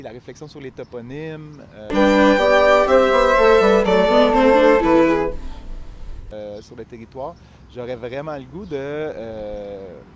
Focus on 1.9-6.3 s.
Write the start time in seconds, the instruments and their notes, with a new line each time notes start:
1.90 bassoon G3, viola D4, flute B4, violin G5
2.37 bassoon B3, viola G4, flute D5
2.86 bassoon C4, flute C5, violin E5
3.11 bassoon B3
3.37 bassoon A3, viola A4
3.60 bassoon G3, flute B4
3.84 bassoon F#3, viola A3, flute A4, violin D5
4.08 bassoon G#3, viola B3
4.33 bassoon A3, viola C4, violin C5
4.53 viola D4
4.79 bassoon E3, viola E4, violin B4
5.07 flute G#4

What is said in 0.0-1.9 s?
la réflexion sur les toponymes,